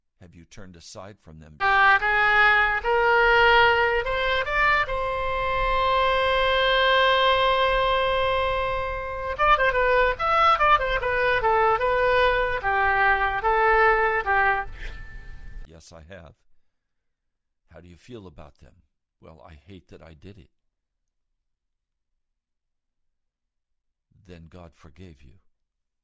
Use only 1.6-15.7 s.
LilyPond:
\new Staff \with { instrumentName = "oboe" } { \time 4/4 \tempo 4 = 147 g'4 gis'2 ais'4~ | ais'2 c''4 d''4 | c''1~ | c''1~ |
c''2. d''8 c''8 | b'4 e''4 d''8 c''8 b'4 | a'4 b'2 g'4~ | g'4 a'2 g'4 | }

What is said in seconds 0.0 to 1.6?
Have you turned aside from them?